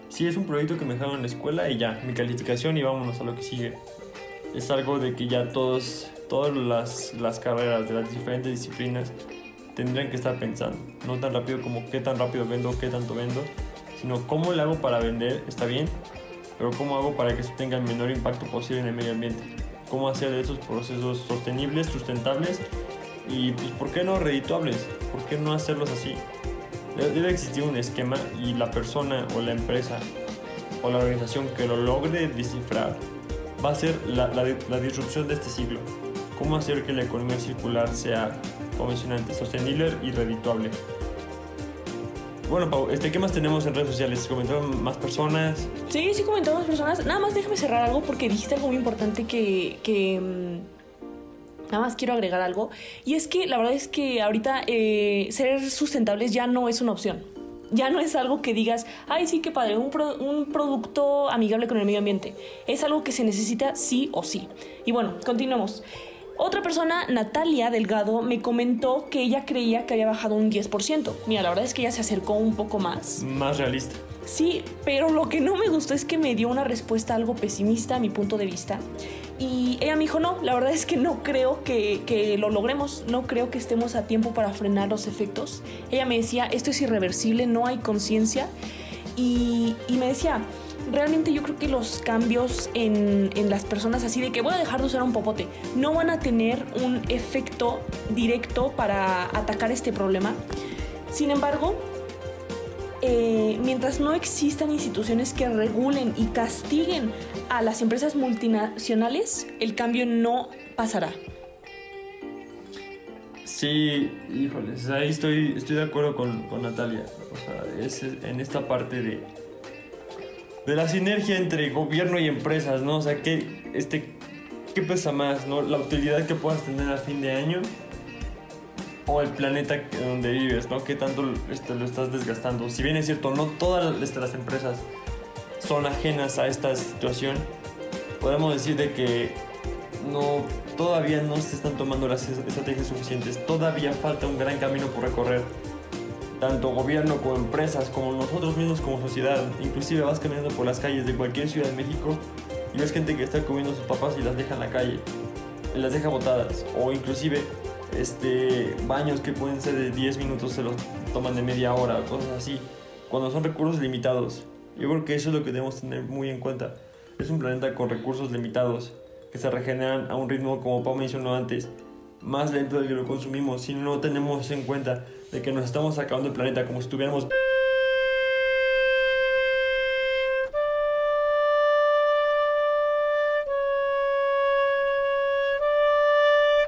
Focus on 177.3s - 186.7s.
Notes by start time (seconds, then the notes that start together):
177.30 C5
180.52 D5
183.46 C#5
185.59 D5